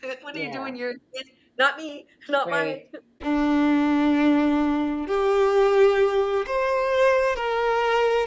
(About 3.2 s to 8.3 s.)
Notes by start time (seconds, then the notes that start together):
3.23 D4
5.07 G4
6.46 C5
7.35 A#4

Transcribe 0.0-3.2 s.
What are you doing? You're not me, not Right. mine.